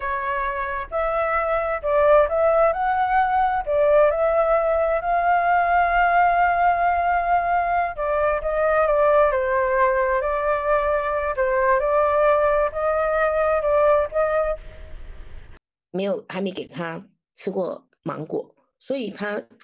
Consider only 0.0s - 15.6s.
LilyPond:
\new Staff \with { instrumentName = "flute" } { \time 4/4 \tempo 4 = 132 cis''2 e''2 | d''4 e''4 fis''2 | d''4 e''2 f''4~ | f''1~ |
f''4. d''4 dis''4 d''8~ | d''8 c''2 d''4.~ | d''4 c''4 d''2 | dis''2 d''4 dis''4 | }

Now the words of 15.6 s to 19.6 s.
没有还没给他吃过芒果，所以他